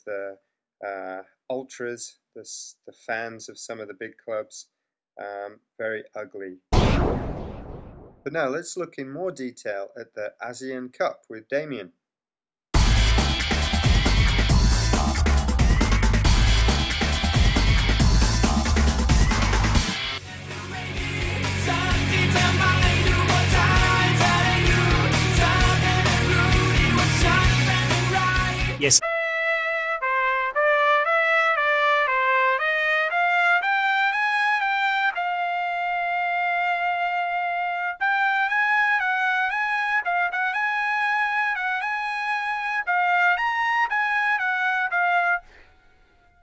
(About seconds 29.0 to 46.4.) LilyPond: \new Staff \with { instrumentName = "trumpet" } { \time 4/4 \tempo 4 = 117 e''2 c''4 d''4 | e''4 d''4 c''4 dis''4 | f''4 g''4 gis''4 g''4 | f''1~ |
f''4. g''4 gis''4 fis''8~ | fis''8 gis''4 f''8 fis''8 gis''4.~ | gis''8 fis''8 gis''2 f''4 | ais''4 gis''4 fis''4 f''4 | }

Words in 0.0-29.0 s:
the uh, ultras, the, the fans of some of the big clubs. Um, very ugly. But now let's look in more detail at the ASEAN Cup with Damian. Yes,